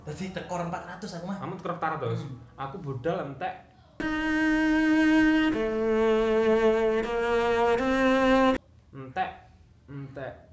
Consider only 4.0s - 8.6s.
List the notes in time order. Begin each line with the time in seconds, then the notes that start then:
4.00 D#4
5.53 A3
7.03 A#3
7.78 C4